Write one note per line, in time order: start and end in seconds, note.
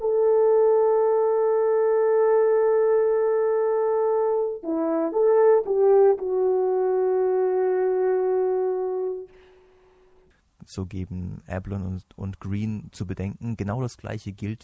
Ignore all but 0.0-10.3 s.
0.00 4.63 A4
4.63 5.12 E4
5.12 5.63 A4
5.65 6.17 G4
6.17 9.28 F#4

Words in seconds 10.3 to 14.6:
so geben Ablon und, und Green zu bedenken, genau das Gleiche gilt